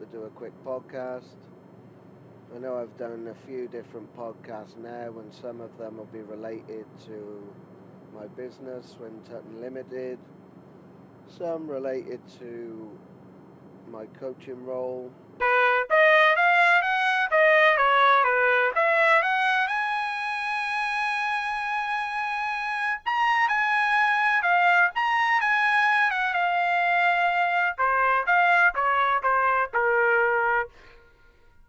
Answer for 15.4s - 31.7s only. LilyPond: \new Staff \with { instrumentName = "trumpet" } { \time 4/4 \tempo 4 = 126 b'4 dis''4 f''4 fis''4 | dis''4 cis''4 b'4 e''4 | fis''4 gis''2.~ | gis''1 |
ais''4 gis''2 f''4 | ais''4 gis''4. fis''8 f''4~ | f''2 c''4 f''4 | cis''4 c''4 ais'2 | }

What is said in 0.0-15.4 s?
to do a quick podcast. I know I've done a few different podcasts now, and some of them will be related to my business, Swim Tutton Limited, some related to my coaching role